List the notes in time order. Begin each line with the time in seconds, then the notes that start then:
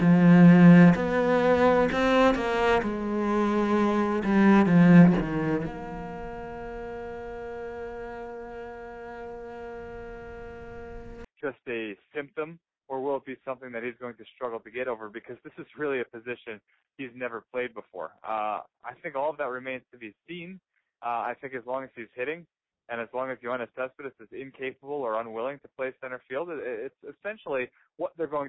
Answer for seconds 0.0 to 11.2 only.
0.00 F3
0.95 B3
1.92 C4
2.34 A#3
2.82 G#3
4.24 G3
4.66 F3
5.19 D#3
5.65 A#3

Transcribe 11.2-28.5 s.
just a symptom or will it be something that he's going to struggle to get over because this is really a position he's never played before? Uh, I think all of that remains to be seen. Uh, I think as long as he's hitting and as long as Yoenis Cespedes is incapable or unwilling to play center field, it, it's essentially what they're going